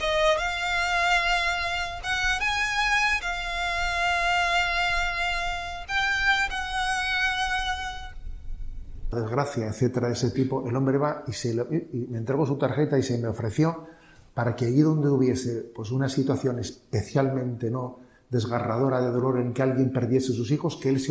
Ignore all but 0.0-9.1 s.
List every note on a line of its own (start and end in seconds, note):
0.00 0.37 D#5
0.37 2.00 F5
2.03 2.40 F#5
2.40 3.21 G#5
3.21 5.85 F5
5.88 6.49 G5
6.50 8.12 F#5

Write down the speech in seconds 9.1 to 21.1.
desgracia, etcétera, de ese tipo, el hombre va y, se y me entregó su tarjeta y se me ofreció para que allí donde hubiese pues una situación especialmente no desgarradora de dolor en que alguien perdiese sus hijos, que él se